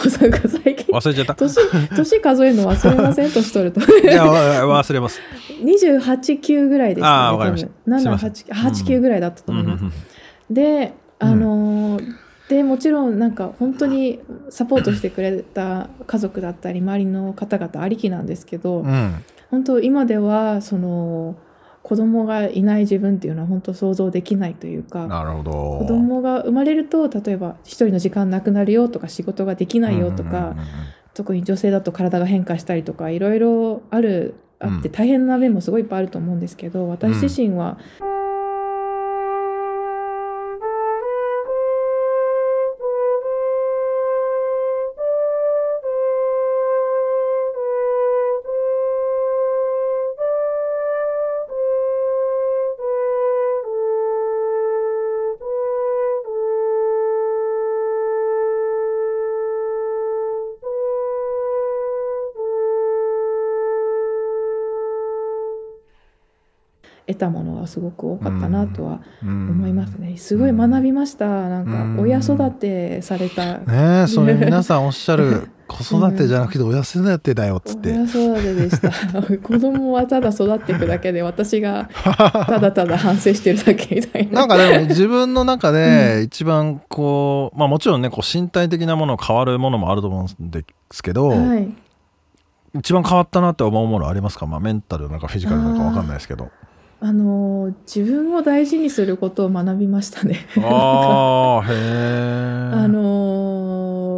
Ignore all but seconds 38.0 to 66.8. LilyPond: \new Staff \with { instrumentName = "horn" } { \time 4/4 \tempo 4 = 69 g'2. a'8 b'8 | c''4. b'8 c''2 | d''4 c''2 b'4 | c''2 d''4. c''8~ |
c''4 b'4 a'2 | b'4 a'2.~ | a'2 b'2 | a'1 | }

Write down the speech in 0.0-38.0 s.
最近。忘れちゃった。年年数えるの忘れません？年取ると。いや、わ忘れます。289ぐらいでしたねあーわかりました。すいません。789ぐらいだったと思います、であのーでもちろんなんか本当にサポートしてくれた家族だったり周りの方々ありきなんですけど、うん。本当今ではその子供がいない自分っていうのは本当想像できないというかなるほど。子供が生まれると例えば一人の時間なくなるよとか仕事ができないよとか、うんうんうんうん特に女性だと体が変化したりとかいろいろあるあってうん。大変な面もすごいいっぱいあると思うんですけど私自身は